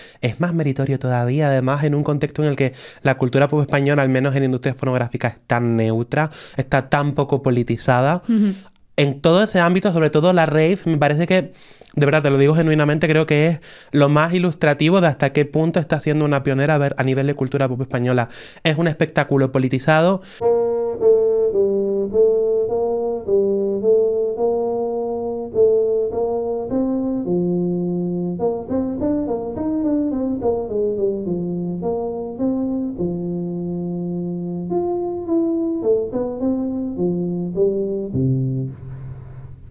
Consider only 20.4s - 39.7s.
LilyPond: \new Staff \with { instrumentName = "tuba" } { \time 4/4 \tempo 4 = 105 ais4 a4 g4 a4 | ais4 g4 a4 ais4~ | ais4 a4 ais4 c'4 | f2 ais8 c'8 d'8 ais8 |
dis'8 d'8 c'8 ais8 gis8 g8 f4 | ais4 c'4 f2~ | f4 f'4 e'4 a8 b8 | c'4 f4 g4 c4 | }